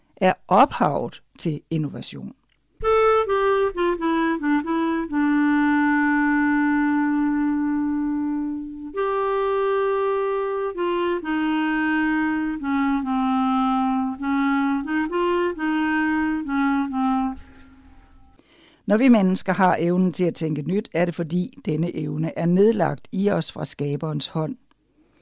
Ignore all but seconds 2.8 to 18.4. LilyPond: \new Staff \with { instrumentName = "clarinet" } { \time 4/4 \tempo 4 = 132 a'4 g'4 f'8 e'4 d'8 | e'4 d'2.~ | d'1~ | d'4. g'2~ g'8~ |
g'4. f'4 dis'4.~ | dis'4. cis'4 c'4.~ | c'4 cis'4. dis'8 f'4 | dis'2 cis'4 c'4 | }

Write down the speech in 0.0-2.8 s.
er ophavet til innovation.